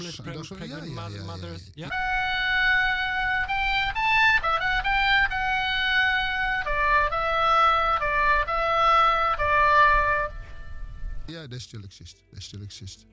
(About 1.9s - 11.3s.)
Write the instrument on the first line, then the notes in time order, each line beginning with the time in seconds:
oboe
1.90 F#5
3.47 G5
3.95 A5
4.42 E5
4.60 F#5
4.83 G5
5.30 F#5
6.65 D5
7.10 E5
8.00 D5
8.46 E5
9.38 D5